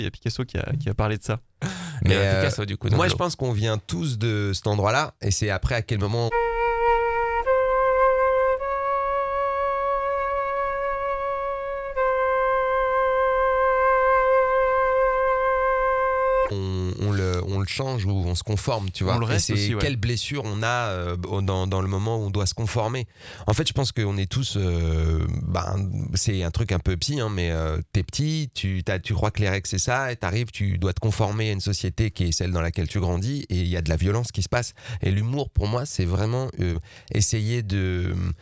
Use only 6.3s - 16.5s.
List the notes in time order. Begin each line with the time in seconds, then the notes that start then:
6.31 A#4
7.45 C5
8.58 C#5
11.95 C5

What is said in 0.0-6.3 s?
Il y a Picasso qui a, qui a parlé de ça. Mais Picasso, du coup. Moi, je pense qu'on vient tous de cet endroit-là, et c'est après à quel moment